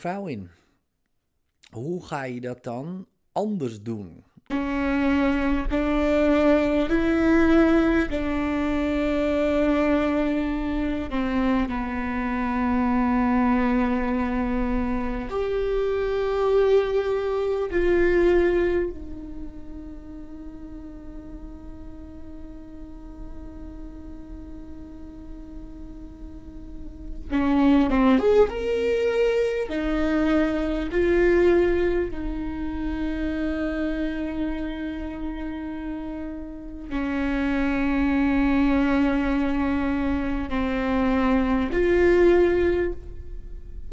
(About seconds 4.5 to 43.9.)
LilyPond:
\new Staff \with { instrumentName = "viola" } { \time 4/4 \tempo 4 = 50 cis'4 d'4 e'4 d'4~ | d'4. c'8 b2~ | b4 g'2 f'4 | dis'1~ |
dis'2. cis'8 c'16 gis'16 | ais'4 dis'4 f'4 dis'4~ | dis'2. cis'4~ | cis'2 c'4 f'4 | }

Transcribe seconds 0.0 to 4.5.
vrouw in. Hoe ga je dat dan anders doen?